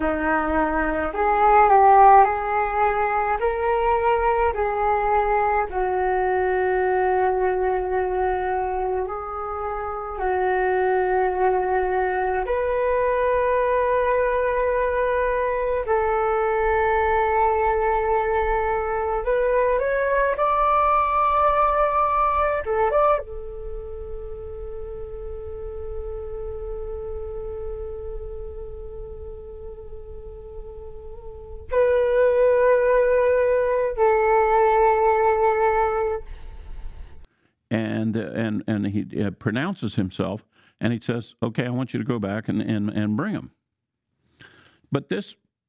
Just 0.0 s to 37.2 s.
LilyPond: \new Staff \with { instrumentName = "flute" } { \time 4/4 \tempo 4 = 53 dis'4 gis'8 g'8 gis'4 ais'4 | gis'4 fis'2. | gis'4 fis'2 b'4~ | b'2 a'2~ |
a'4 b'8 cis''8 d''2 | a'16 d''16 a'2.~ a'8~ | a'1 | b'2 a'2 | }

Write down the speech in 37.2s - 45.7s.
and and and he uh, pronounces himself, and he says, "Okay, I want you to go back and and and bring him." But this